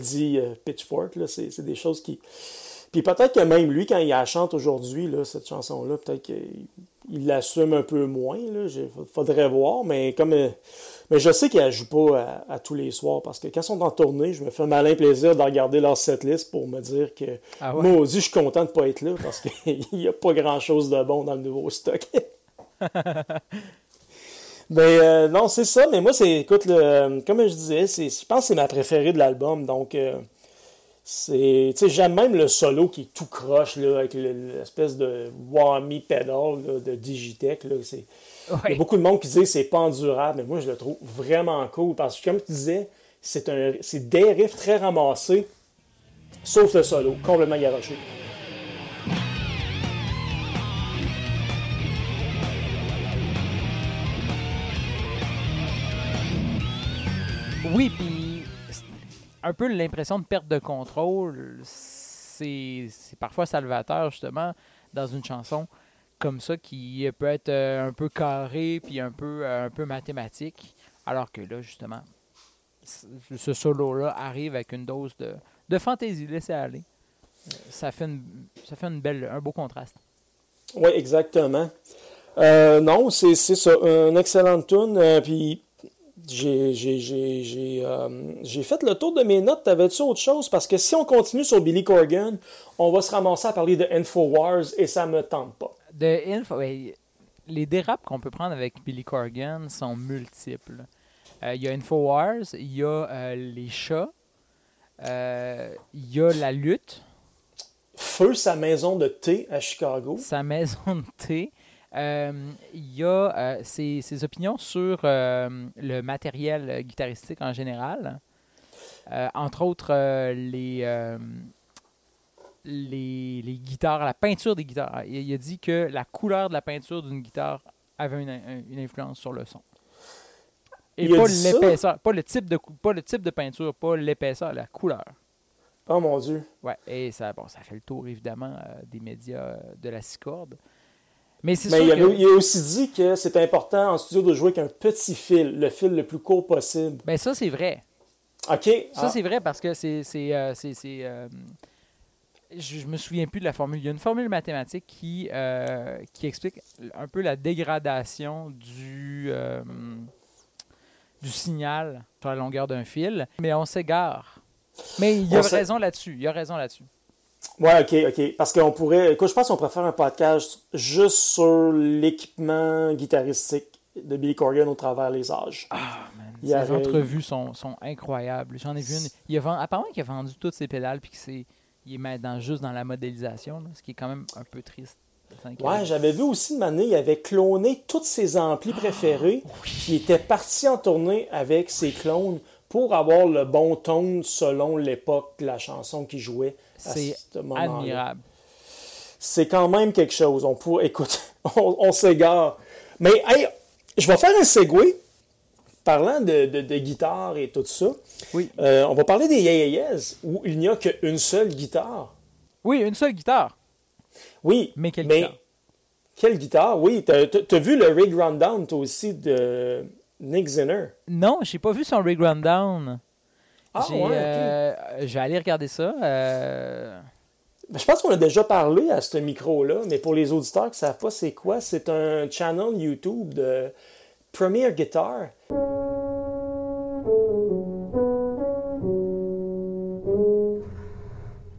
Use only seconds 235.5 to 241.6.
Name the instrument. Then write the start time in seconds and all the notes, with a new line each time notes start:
tuba
235.50 C#4
237.05 A3
237.27 G#3
237.48 F#3
237.93 B3
238.37 C#4
238.81 F#3
240.05 G3
240.13 G#3